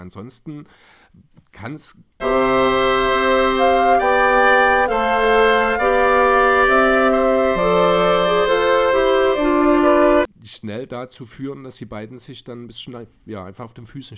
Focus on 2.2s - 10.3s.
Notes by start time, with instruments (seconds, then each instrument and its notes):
2.20 bassoon C3, clarinet G4, oboe C5, flute E5
3.11 bassoon C4
3.58 flute F5
3.98 bassoon B3, oboe D5, flute G5
4.87 bassoon A3, clarinet A4, oboe C5, flute F5
5.78 bassoon B3, clarinet G4, oboe D5
6.67 bassoon C4, flute E5
7.12 oboe C5
7.54 bassoon F3, clarinet A4, flute D5
8.27 clarinet G#4
8.47 bassoon F4, clarinet A4, flute C5
8.92 bassoon E4, clarinet G4
9.34 bassoon D4, flute D5
9.41 clarinet F4
9.82 oboe B4